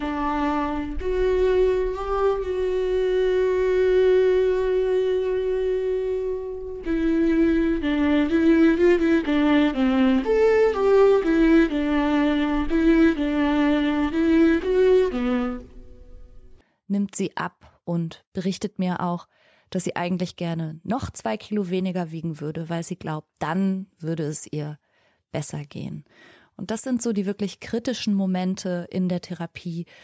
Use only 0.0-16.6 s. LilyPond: \new Staff \with { instrumentName = "viola" } { \time 4/4 \tempo 4 = 123 d'2 fis'2 | g'4 fis'2.~ | fis'1~ | fis'2 e'2 |
d'4 e'4 f'8 e'8 d'4 | c'4 a'4 g'4 e'4 | d'2 e'4 d'4~ | d'4 e'4 fis'4 b4 | }